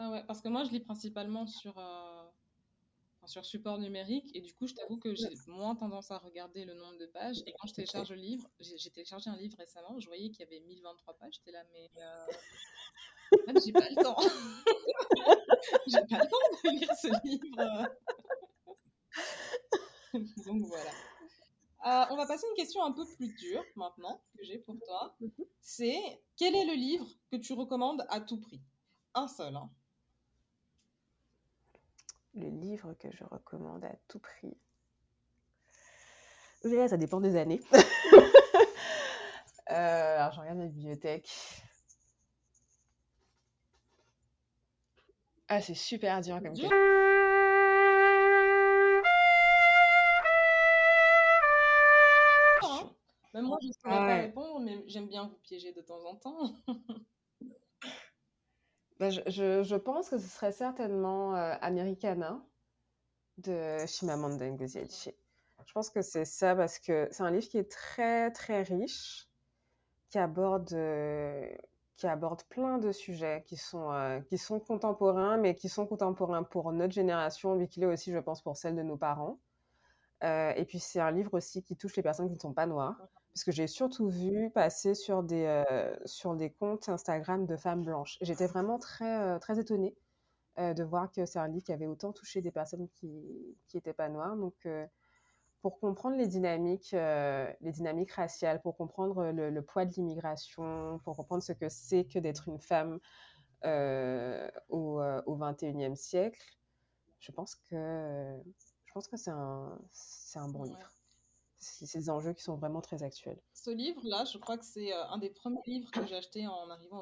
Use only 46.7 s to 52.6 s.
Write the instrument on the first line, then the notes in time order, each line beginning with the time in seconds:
trumpet
46.70 G4
49.03 F5
50.23 E5
51.41 D5